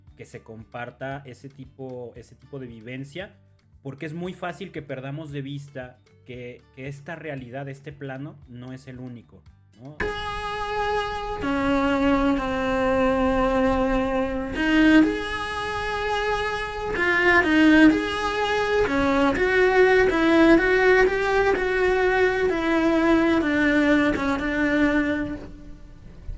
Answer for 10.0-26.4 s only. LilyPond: \new Staff \with { instrumentName = "cello" } { \time 4/4 \tempo 4 = 125 gis'2. cis'4~ | cis'4 c'2.~ | c'4. dis'4 gis'4.~ | gis'2~ gis'8 f'4 dis'8~ |
dis'8 gis'2 cis'4 fis'8~ | fis'4 e'4 fis'4 g'4 | fis'2 e'2 | d'4. cis'8 d'2 | }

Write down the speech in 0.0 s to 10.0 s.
que se comparta ese tipo, ese tipo de vivencia, porque es muy fácil que perdamos de vista que, que esta realidad, este plano, no es el único, ¿no?